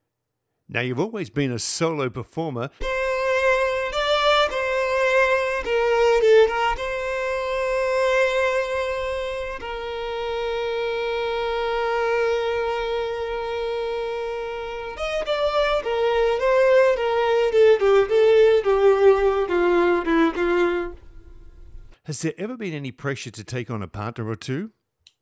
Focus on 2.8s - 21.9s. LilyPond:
\new Staff \with { instrumentName = "violin" } { \time 4/4 \tempo 4 = 106 c''2 d''4 c''4~ | c''4 ais'4 a'8 ais'8 c''4~ | c''1 | ais'1~ |
ais'1~ | ais'4. dis''8 d''4 ais'4 | c''4 ais'4 a'8 g'8 a'4 | g'4. f'4 e'8 f'4 | }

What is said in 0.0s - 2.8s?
Now, you've always been a solo performer.